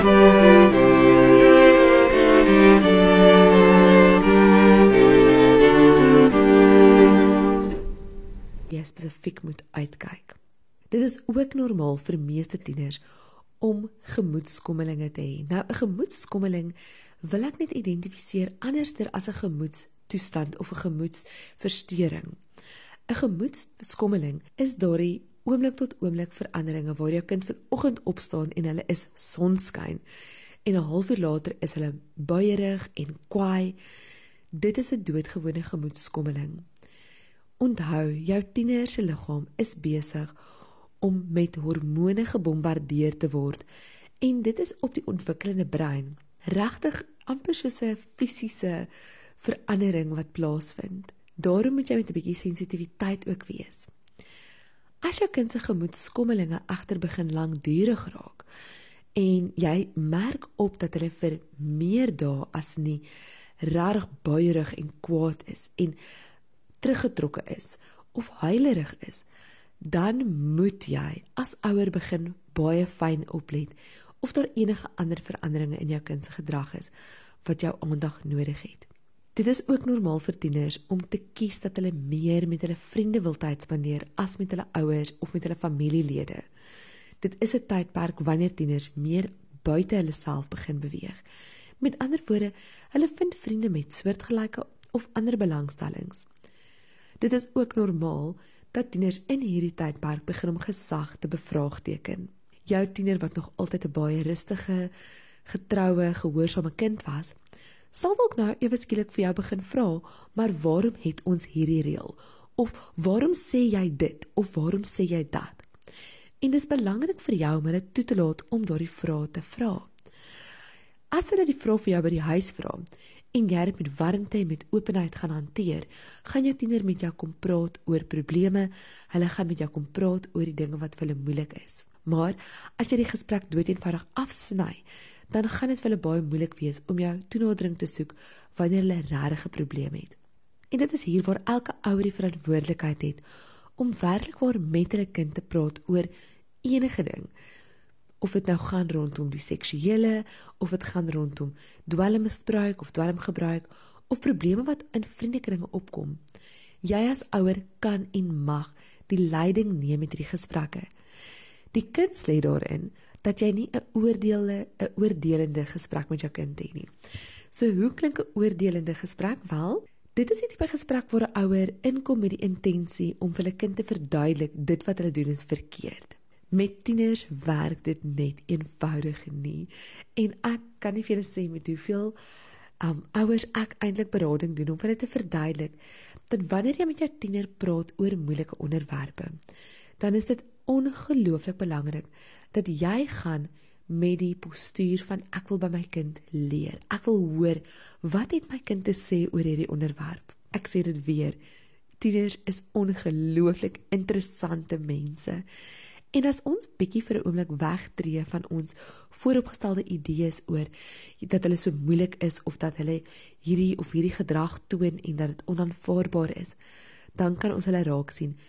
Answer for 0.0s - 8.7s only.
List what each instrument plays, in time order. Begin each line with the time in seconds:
0.00 cello G3, viola G4, violin B4 D5
0.40 viola F4
0.70 cello C3, viola E4, violin G4 C5
1.42 cello C4
1.75 cello A#3
2.11 cello A3, viola D#4, violin F#4
2.45 cello G3, violin G4
2.80 cello F#3, viola D4, violin A4 D5
3.50 violin C5
4.20 cello G3, violin G4 A#4
4.89 cello C3, viola D#4, violin A4
5.59 cello D3, viola D4, violin F#4
5.98 viola C4
6.30 cello G3, viola A#3, violin D4 G4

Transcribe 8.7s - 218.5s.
jy spesifiek moet uitkyk. Dit is ook normaal vir meeste tieners om gemoedskommelinge te hê. Nou 'n gemoedskommeling wil ek net identifiseer anderster as 'n gemoedstoestand of 'n gemoedsversteuring. 'n Gemoedskommeling is daardie oomblik tot oomblik veranderinge waar jou kind vanoggend opstaan en hulle is sonskyn en 'n halfuur later is hulle buierig en kwaai. Dit is 'n doodgewone gemoedskommeling. Onthou, jou tiener se liggaam is besig om met hormone gebombardeer te word en dit is op die ontwikkelende brein regtig amper soos 'n fisiese verandering wat plaasvind. Daarom moet jy met 'n bietjie sensitiwiteit ook wees. As jou kind se gemoedskommelinge agter begin lankdurig raak en jy merk op dat hulle vir meer dae as nie reg buierig en kwaad is en teruggetrokke is of huilerig is, dan moet jy as ouer begin baie fyn oplet of daar enige ander veranderinge in jou kind se gedrag is wat jou aandag nodig het. Dit is ook normaal vir tieners om te kies dat hulle meer met hulle vriende wil tyd spandeer as met hulle ouers of met hulle familielede. Dit is 'n tydperk wanneer tieners meer buite hulle self begin beweeg. Met ander woorde, hulle vind vriende met soortgelyke of ander belangstellings. Dit is ook normaal dat tieners in hierdie tydperk begin om gesag te bevraagteken jou tiener wat nog altyd 'n baie rustige, getroue, gehoorsame kind was, sal dalk nou ewe skielik vir jou begin vra, "Maar waarom het ons hierdie reël?" of "Waarom sê jy dit?" of "Waarom sê jy dat?" En dit is belangrik vir jou om hulle toe te laat om daardie vrae te vra. As hulle die vrae vir jou by die huis vra en jy dit met warmte en met openheid gaan hanteer, gaan jou tiener met jou kom praat oor probleme. Hulle gaan met jou kom praat oor die dinge wat vir hulle moeilik is. Maar as jy die gesprek doeteenvoudig afsny, dan gaan dit vir hulle baie moeilik wees om jou toenadering te soek wanneer hulle regtig 'n probleem het. En dit is hier waar elke ouer die verantwoordelikheid het om werklik waar met hulle kind te praat oor enige ding. Of dit nou gaan rondom die seksuele of dit gaan rondom dwelmmisbruik of dwelmgebruik of probleme wat in vriendekringe opkom. Jy as ouer kan en mag die leiding neem met hierdie gesprekke. Die kuns lê daarin dat jy nie 'n oordeelde 'n oordelende gesprek met jou kind het nie. So hoe klink 'n oordelende gesprek? Wel, dit is 'n tipe gesprek waar 'n ouer inkom met die intensie om vir hulle kind te verduidelik dit wat hulle doen is verkeerd. Met tieners werk dit net eenvoudig nie. En ek kan nie vir julle sê met hoeveel um ouers ek eintlik berading doen om vir hulle te verduidelik dat wanneer jy met jou tiener praat oor moeilike onderwerpe, dan is dit ongelooflik belangrik dat jy gaan met die postuur van ek wil by my kind leer. Ek wil hoor wat het my kind te sê oor hierdie onderwerp. Ek sê dit weer. Tieners is ongelooflik interessante mense. En as ons bietjie vir 'n oomblik wegtreë van ons vooropgestelde idees oor dat hulle so moeilik is of dat hulle hierdie of hierdie gedrag toon en dat dit onaanvaarbaar is, dan kan ons hulle raak sien